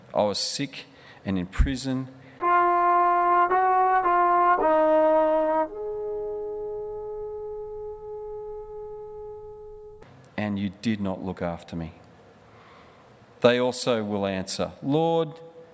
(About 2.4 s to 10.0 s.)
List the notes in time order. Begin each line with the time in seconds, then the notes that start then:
2.40 F4
3.50 F#4
4.04 F4
4.60 D#4
5.67 G#4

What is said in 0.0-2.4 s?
I was sick and in prison,